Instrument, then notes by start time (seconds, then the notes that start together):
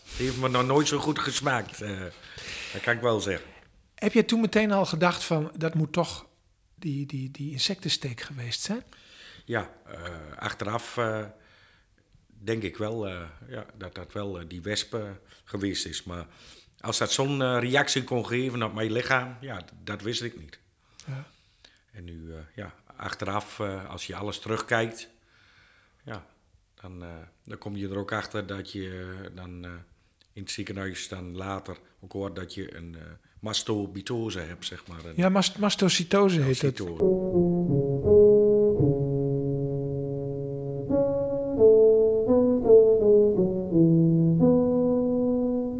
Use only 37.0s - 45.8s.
tuba
37.00 F#3
37.32 F3
37.67 C#3
38.04 G#3
38.78 C#3
40.89 C#4
41.57 A3
42.27 B3
42.64 A3
42.99 G#3
43.36 F#3
43.71 E3
44.40 B3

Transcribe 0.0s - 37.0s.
die heeft me nog nooit zo goed gesmaakt. dat kan ik wel zeggen. Heb je toen meteen al gedacht van, dat moet toch die, die, die insectensteek geweest zijn? ja, uh, achteraf uh, denk ik wel uh, ja, dat dat wel die wesp geweest is. Maar als dat zo'n reactie kon geven op mijn lichaam, ja, dat wist ik niet. Ja. En nu, ja, achteraf, als je alles terugkijkt, ja, dan, dan kom je er ook achter dat je dan in het ziekenhuis dan later ook hoort dat je een mastobitose hebt, zeg maar. Een, ja, mast mastocytose heet het.